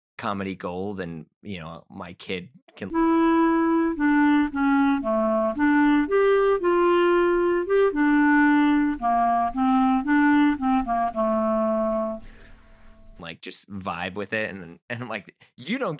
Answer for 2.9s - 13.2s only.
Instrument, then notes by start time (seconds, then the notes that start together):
clarinet
2.90 E4
3.95 D4
4.51 C#4
5.01 A3
5.55 D4
6.07 G4
6.60 F4
7.66 G4
7.92 D4
8.98 A#3
9.53 C4
10.03 D4
10.57 C4
10.84 A#3
11.13 A3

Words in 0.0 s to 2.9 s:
comedy gold and you know my kid can